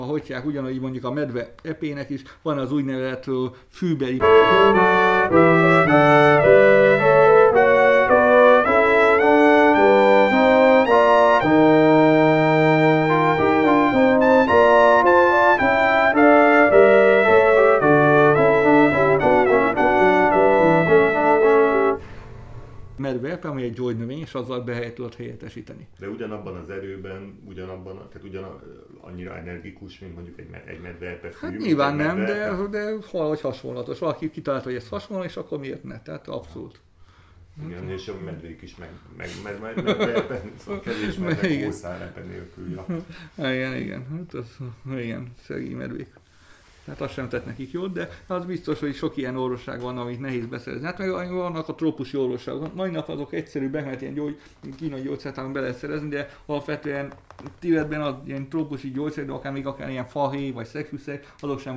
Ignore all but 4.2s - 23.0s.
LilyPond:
<<
  \new Staff \with { instrumentName = "trumpet" } { \time 4/4 \tempo 4 = 108 cis''4 d''4 e''4 fis''4 | e''2 fis''4 d''4 | e''4 fis''4 g''2 | ais''4 g''2.~ |
g''2 a''8 ais''4 a''8~ | a''8 g''4 f''4 e''4.~ | e''8 d''4 e''4. fis''8 e''8 | fis''4 e''2. | }
  \new Staff \with { instrumentName = "horn" } { \time 4/4 a'2 b'8 cis''8 d''4~ | d''4 cis''8 b'8 cis''4 b'4 | a'2 b'4 c''4 | d''4 ais'2.~ |
ais'4. c''4 d''4 c''8 | d''8 e''4 d''2 cis''8~ | cis''8 a'2 g'8 fis'8. e'16 | fis'4 b'4 a'4. g'8 | }
  \new Staff \with { instrumentName = "trombone" } { \time 4/4 e'4 fis'4 g'4 a'4 | b'4 a'4 fis'2 | e'4 d'2 dis'4 | f'4 dis'2. |
f'8 g'8 f'8 dis'4 f'4.~ | f'8 e'4 a'4 ais'4 a'8 | g'8 fis'4 e'8 d'8 e'8 d'8 cis'8 | d'2 cis'8 d'8 cis'4 | }
  \new Staff \with { instrumentName = "tuba" } { \time 4/4 a8 g8 fis4 e4 d4 | g4 a4 ais4 b4 | cis'4 d'4 g4 c'4 | ais4 dis2.~ |
dis8 dis'8 d'8 c'4 ais4 f'8~ | f'8 cis'4 d'4 g4 a8~ | a8 d4 cis'8 d'8 cis'8 b8 ais8 | b8 fis8 g8 e8 a2 | }
>>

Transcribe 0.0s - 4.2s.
hogyják, ugyanúgy mondjuk a medve epének is van az úgynevezett fűbeli